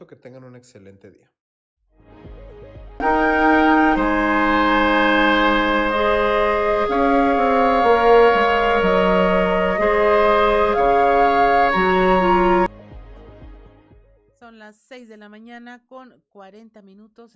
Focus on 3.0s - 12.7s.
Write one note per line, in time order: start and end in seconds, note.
3.00 5.91 D#4
3.00 3.96 D#4
3.00 3.95 A#4
3.00 3.97 G5
3.95 6.86 G#3
3.95 6.86 C5
3.95 5.90 G#5
5.90 7.87 G#4
5.90 6.86 D#5
6.88 7.36 C#4
6.88 9.80 C#5
6.88 8.82 F5
7.36 7.83 C4
7.83 8.31 A#3
7.83 9.77 A#4
8.34 8.81 G#3
8.81 9.78 F#3
8.81 10.73 D#5
9.77 10.75 G#3
9.77 11.71 G#4
9.77 10.76 C5
10.73 11.73 C#3
10.73 12.66 C#5
10.73 11.70 F5
11.71 12.66 F#3
11.71 12.19 F#4
11.71 12.66 A#5
12.19 12.66 F4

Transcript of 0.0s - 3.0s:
Que tengan un excelente día.